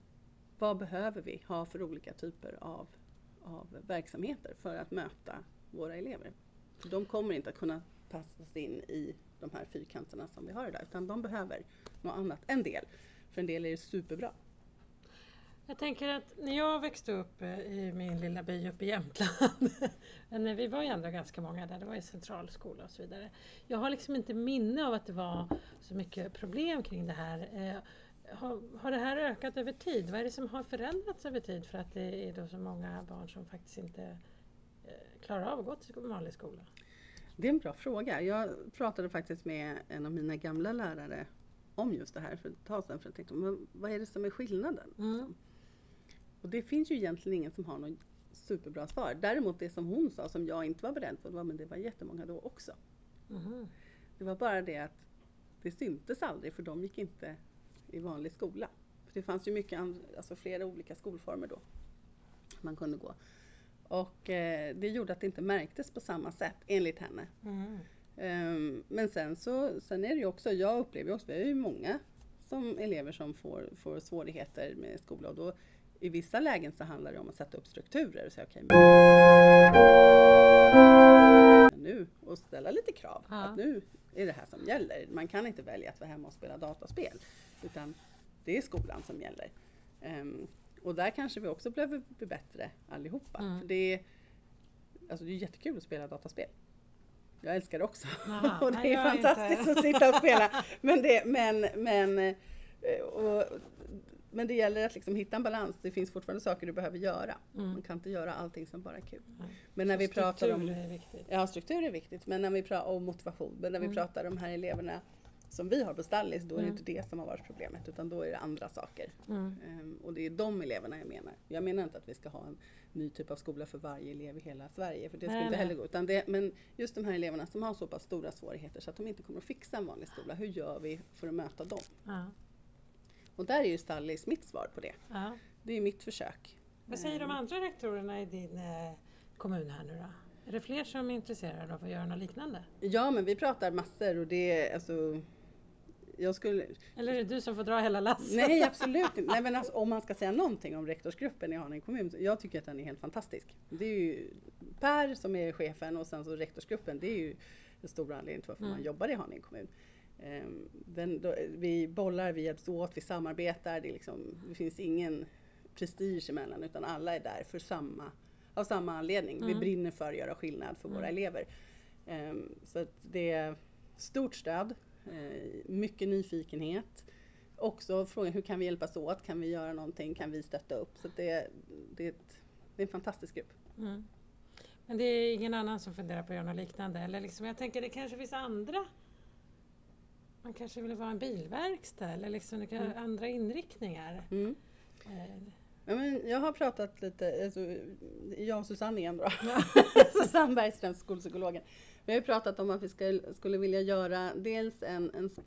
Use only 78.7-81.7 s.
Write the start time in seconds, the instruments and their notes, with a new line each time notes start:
78.70 tuba F3, trombone F4, horn C5, trumpet G#5
79.72 tuba A#3, horn C#5, trumpet G5
80.71 tuba C4, trombone E4, horn C5
81.19 horn A#4